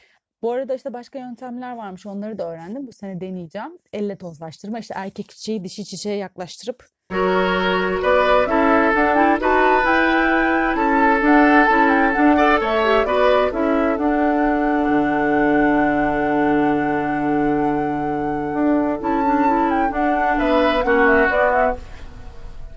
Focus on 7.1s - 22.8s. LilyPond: <<
  \new Staff \with { instrumentName = "flute" } { \time 4/4 \tempo 4 = 131 cis''2 d''4 e''4 | fis''8 g''8 a''4 g''2 | a''4 fis''4 a''8 g''8 fis''4 | e''4 d''4 e''4 fis''4~ |
fis''1~ | fis''1~ | fis''2 a''4. g''8 | fis''4 e''4 fis''8 e''8 d''8 e''8 | }
  \new Staff \with { instrumentName = "oboe" } { \time 4/4 ais'2 b'4 a'4~ | a'4 b'2. | a'2.~ a'8 d''8 | cis''4 b'4 a'2~ |
a'1~ | a'1~ | a'1~ | a'4 b'4 fis'2 | }
  \new Staff \with { instrumentName = "clarinet" } { \time 4/4 fis'2. e'4 | d'8 e'8 fis'4 e'2~ | e'4 d'4 e'4 d'8 a'8~ | a'8 g'8 fis'4 e'4 d'4~ |
d'1~ | d'1~ | d'2 e'8 d'8 e'4 | d'2 cis'4 b4 | }
  \new Staff \with { instrumentName = "bassoon" } { \time 4/4 fis2 b4 cis'4 | d'4 dis'4 e'2 | cis'4 d'4 cis'4 d'4 | a4 b4 cis'4 d'4~ |
d'4 d2.~ | d1~ | d4 d'4 cis'2 | d'4 b4 ais4 b4 | }
>>